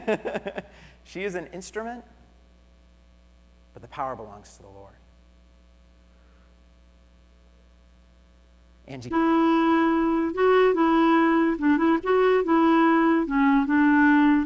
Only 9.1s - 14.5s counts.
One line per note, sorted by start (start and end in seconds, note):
9.10 10.34 E4
10.34 10.74 F#4
10.74 11.56 E4
11.58 11.77 D4
11.77 11.98 E4
12.03 12.43 F#4
12.43 13.26 E4
13.26 13.66 C#4
13.66 14.46 D4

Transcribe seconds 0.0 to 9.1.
she is an instrument, but the power belongs to the Lord. Angie